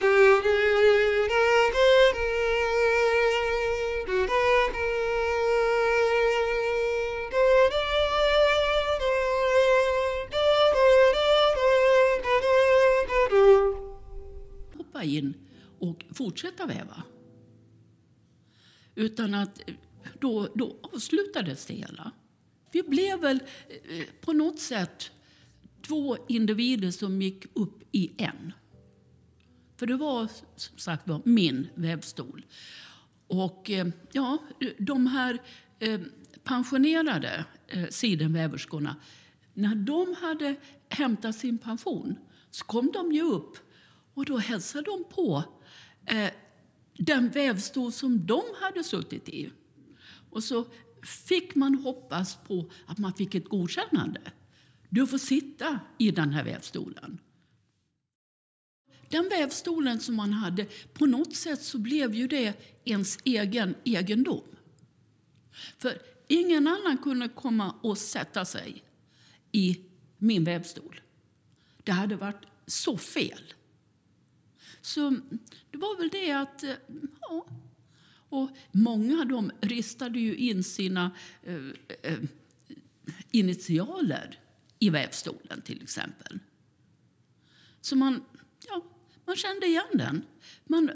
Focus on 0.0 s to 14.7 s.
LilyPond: \new Staff \with { instrumentName = "violin" } { \time 4/4 \tempo 4 = 140 g'4 gis'2 ais'4 | c''4 ais'2.~ | ais'4. fis'8 b'4 ais'4~ | ais'1~ |
ais'4 c''4 d''2~ | d''4 c''2. | d''4 c''4 d''4 c''4~ | c''8 b'8 c''4. b'8 g'4 | }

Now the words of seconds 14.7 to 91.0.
hoppa in och fortsätta väva. Utan att eh, då, då avslutades det hela. Vi blev väl eh, på något sätt två individer som gick upp i en. För det var som sagt var min vävstol. Och eh, ja, de här pensionerade sidenväverskorna, när de hade hämtat sin pension så kom de ju upp och då hälsade de på den vävstol som de hade suttit i. Och så fick man hoppas på att man fick ett godkännande. Du får sitta i den här vävstolen. Den vävstolen som man hade, på något sätt så blev ju det ens egen egendom. För ingen annan kunde komma och sätta sig i min vävstol. Det hade varit så fel. Så det var väl det att, eh, ja. Och många de ristade ju in sina eh, eh, initialer i vävstolen till exempel. Så man, ja, man kände igen den. Man,